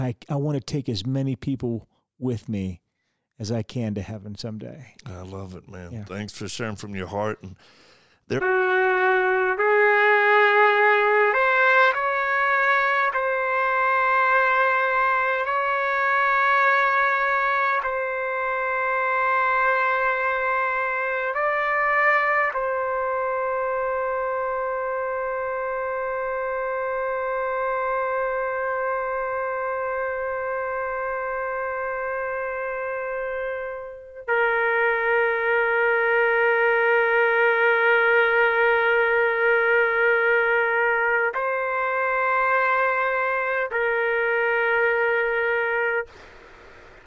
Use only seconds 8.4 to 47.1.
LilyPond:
\new Staff \with { instrumentName = "trumpet" } { \time 4/4 \tempo 4 = 51 fis'4 gis'4. c''8 cis''4 | c''2 cis''2 | c''2. d''4 | c''1~ |
c''1~ | c''2 ais'2~ | ais'1 | c''2 ais'2 | }